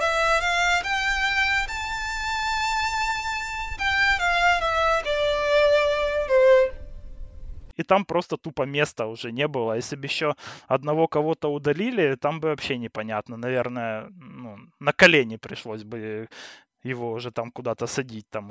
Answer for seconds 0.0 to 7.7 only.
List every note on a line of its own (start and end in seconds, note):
0.00 0.40 E5
0.40 0.82 F5
0.83 1.67 G5
1.68 3.77 A5
3.78 4.19 G5
4.19 4.60 F5
4.60 5.02 E5
5.04 6.27 D5
6.27 6.69 C5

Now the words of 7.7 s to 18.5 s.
и там просто тупо места уже не было. Если бы еще одного кого-то удалили, там бы вообще непонятно. Наверное, ну, на колени пришлось бы его уже там куда-то садить, там